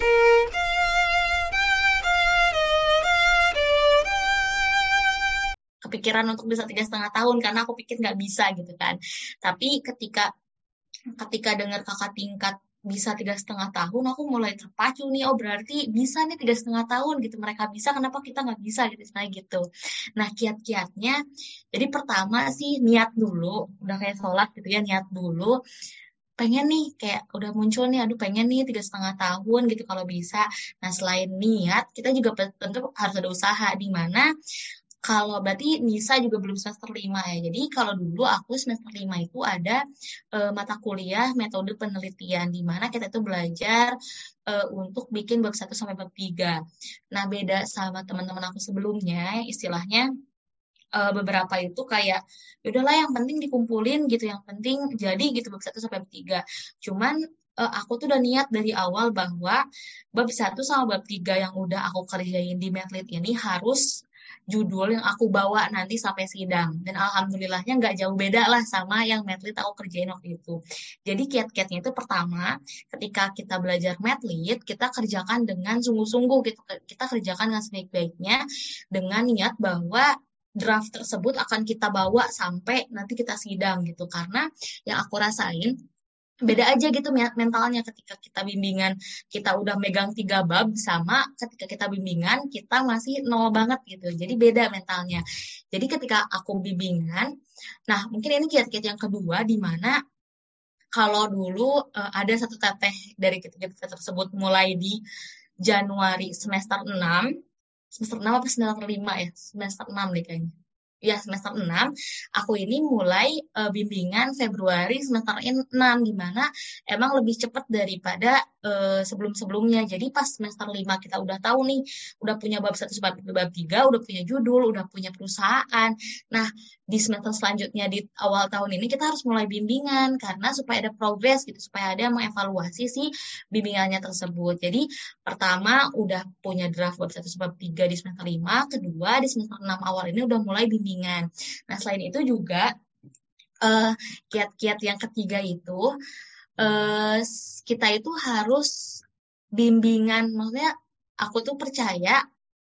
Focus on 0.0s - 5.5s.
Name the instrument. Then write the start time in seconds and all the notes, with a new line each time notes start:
violin
0.00 A#4
0.53 F5
1.51 G5
2.03 F5
2.52 D#5
3.03 F5
3.54 D5
4.04 G5